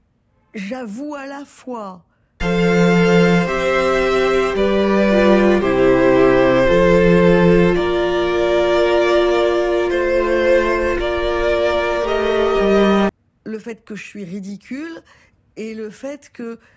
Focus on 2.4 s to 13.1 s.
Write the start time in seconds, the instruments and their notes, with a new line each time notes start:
2.40 cello F3, viola A4, violin C5 F5
3.46 cello C4, viola G4, violin E5
4.54 cello G3, violin B4 D5
5.10 viola F4
5.59 cello C3, viola E4, violin G4 C5
6.65 cello F3, viola F4, violin A4
7.74 cello A#3, violin A#4 D5
9.90 cello A3, violin C5
10.98 cello A#3, violin A#4 D5
12.01 cello A3, viola G4, violin D#5
12.60 cello G3